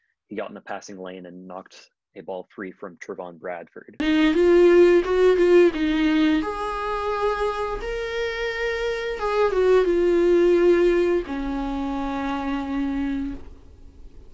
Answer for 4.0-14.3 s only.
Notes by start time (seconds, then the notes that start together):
4.00 D#4
4.33 F4
5.04 F#4
5.37 F4
5.73 D#4
6.42 G#4
7.81 A#4
9.19 G#4
9.51 F#4
9.84 F4
11.26 C#4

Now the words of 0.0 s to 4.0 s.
he got in the passing lane and knocked a ball free from Trevon Bradford.